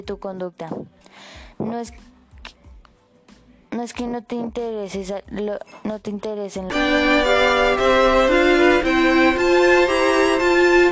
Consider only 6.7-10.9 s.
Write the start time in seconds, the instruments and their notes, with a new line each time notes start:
6.70 cello B3, viola D4, violin D5 G5
7.24 viola G4, violin F5
7.77 cello C4, violin C5 E5
8.27 cello D4, viola F4, violin F5
8.57 violin B4
8.83 cello C4, viola E4, violin C5 G5
9.34 viola F4, cello F4, violin A5
9.86 cello E4, viola G4, violin A#5
10.39 cello F4, viola F4, violin A5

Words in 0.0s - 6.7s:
tu conducta. No es no es que no te no te interesen